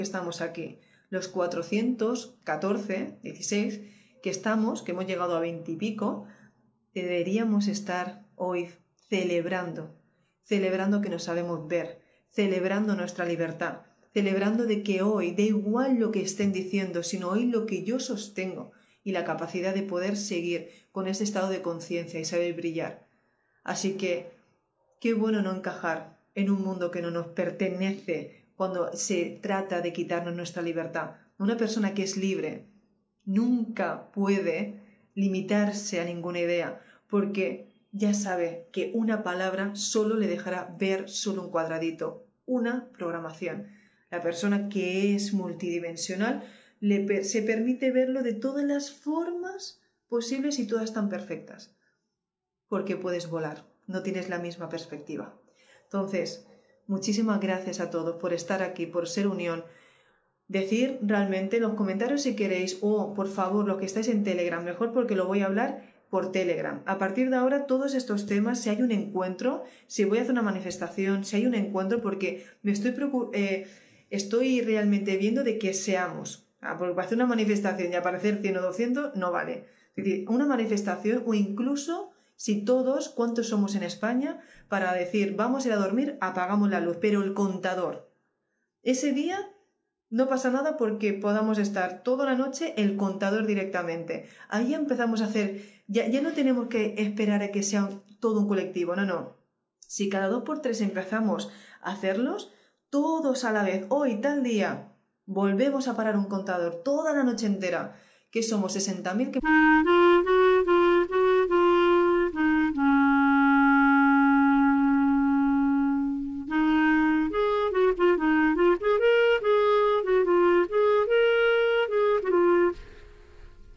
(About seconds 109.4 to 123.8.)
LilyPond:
\new Staff \with { instrumentName = "clarinet" } { \time 4/4 \tempo 4 = 144 dis'4 f'4 fis'4 f'4 | fis'4 f'2 dis'4 | cis'1~ | cis'1~ |
cis'4 dis'2 gis'4 | fis'8 f'8 dis'4 f'8 gis'8 ais'4 | gis'4. fis'8 f'4 gis'4 | ais'2 gis'8. fis'16 f'4 | }